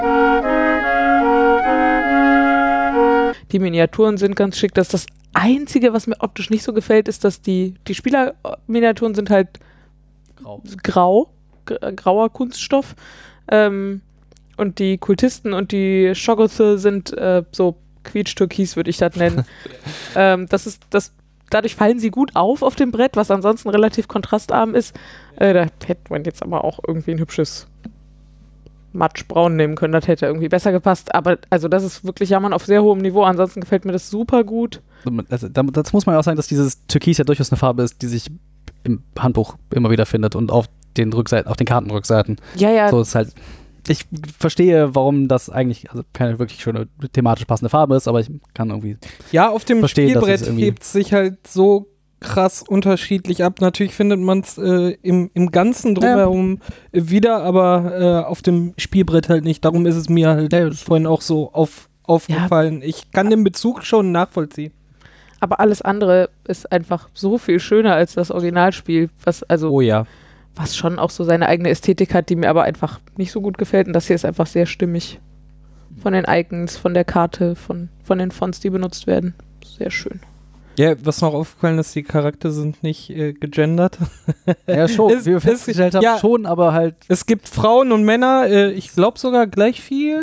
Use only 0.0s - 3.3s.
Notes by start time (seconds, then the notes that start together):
0.00 A#3 C#4 A#4 F#5
0.41 C4 D#4 G#4 D#5
0.79 C#4 F5
1.19 A#3 A#4 F#5
1.62 C4 D#4 G#4
2.00 C#4 F5
2.91 A#3 A#4 F#5